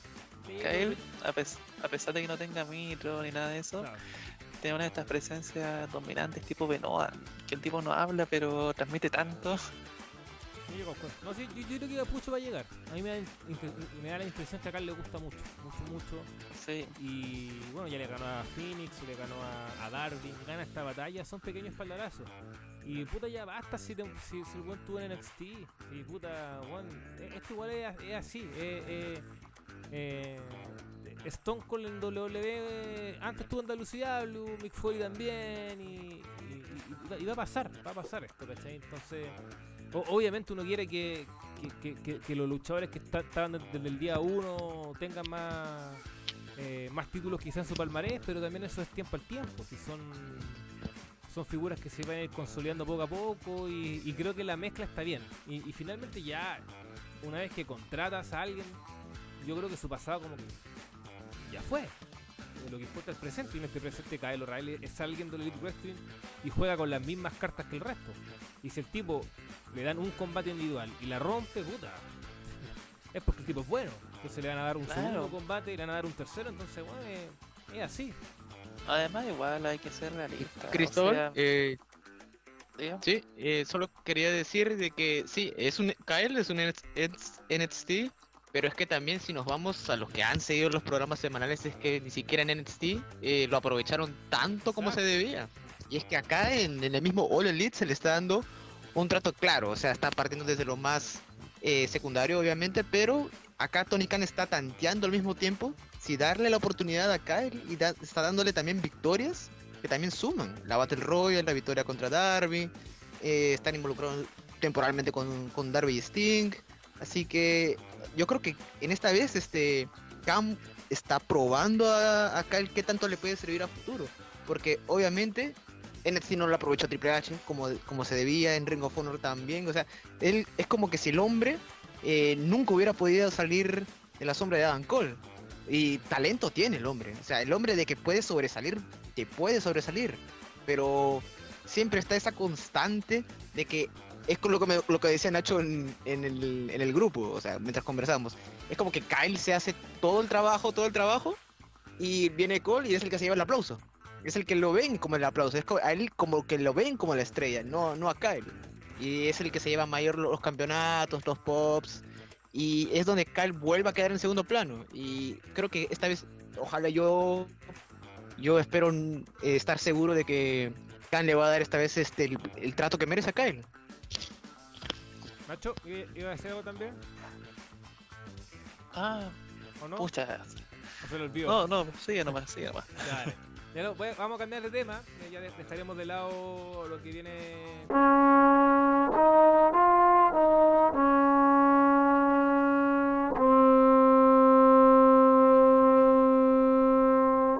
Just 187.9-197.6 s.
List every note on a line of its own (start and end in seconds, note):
187.90 189.11 C#4
189.15 189.73 D#4
189.73 190.33 F4
190.33 190.92 D#4
190.92 193.35 C#4
193.36 197.60 C4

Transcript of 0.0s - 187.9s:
Kyle, a, pes- a pesar de que no tenga mitro ni nada de eso, tiene una de estas presencias dominantes tipo Benoit, que el tipo no habla pero transmite tanto. No, sí, yo, yo creo que Pucho va a llegar. A mí me da, me la impresión que acá le gusta mucho, mucho, mucho. Sí, Y bueno, ya le ganó a Phoenix, le ganó a, a Darby, gana esta batalla, son pequeños espaldarazos. Y puta, ya basta si, te- si, si el buen tuvo en NXT. Y puta, bueno, esto igual es, es así. Eh, Stone Cold en WWE, antes estuvo en WCW, Mick Foley también, y, va- a pasar, va a pasar esto, ¿cachai? Entonces, obviamente uno quiere que, los luchadores que está- estaban desde el día uno tengan más eh, más títulos quizás en su palmarés, pero también eso es tiempo al tiempo. Si son son figuras que se van a ir consolidando poco a poco y, creo que la mezcla está bien. Y finalmente ya, una vez que contratas a alguien, yo creo que su pasado como que ya fue. Eh, Lo que importa es el presente y en este presente Kyle O'Reilly es alguien del Elite Wrestling y juega con las mismas cartas que el resto. Y si el tipo le dan un combate individual y la rompe, puta, es porque el tipo es bueno. Entonces le van a dar un Claro. segundo combate y le van a dar un tercero, entonces bueno, es, es así. además igual hay que ser realista. o Cristóbal, sea, eh, sí, eh, solo quería decir de que sí, es un Kyle es un NXT, pero es que también si nos vamos a los que han seguido los programas semanales es que ni siquiera en NXT eh, lo aprovecharon tanto como se debía. Y es que acá en, en el mismo All Elite se le está dando un trato claro, o sea, está partiendo desde lo más eh, secundario obviamente, pero acá Tony Khan está tanteando al mismo tiempo si darle la oportunidad a Kyle y da- está dándole también victorias que también suman. La Battle Royale, la victoria contra Darby, eh, están involucrados temporalmente con, con Darby y Sting. Así que yo creo que en esta vez este Cam está probando a, a Kyle qué tanto le puede servir a futuro. Porque obviamente NXT no lo aprovechó Triple H como, como se debía, en Ring of Honor también. O sea, él es como que si el hombre eh, nunca hubiera podido salir de la sombra de Adam Cole. Y talento tiene el hombre. O sea, el hombre de que puede sobresalir, te puede sobresalir. Pero siempre está esa constante de que es lo que, me- lo que decía Nacho en, en el, en el grupo, o sea, mientras conversamos. Es como que Kyle se hace todo el trabajo, todo el trabajo, y viene Cole y es el que se lleva el aplauso. Es el que lo ven como el aplauso. Es a él como que lo ven como la estrella, no, no a Kyle. Y es el que se lleva mayor lo- los campeonatos, los pops. Y es donde Kyle vuelve a quedar en segundo plano. Y creo que esta vez, ojalá yo yo espero estar seguro de que Khan le va a dar esta vez este el, el trato que merece a Kyle. Nacho, ¿i- ¿iba a decir algo también? Ah, ¿O no? pucha. ¿O se lo olvidó? No, no, sigue nomás, sigue nomás. Dale. Ya no, voy- vamos a cambiar de tema. Ya de- dejaremos de lado lo que viene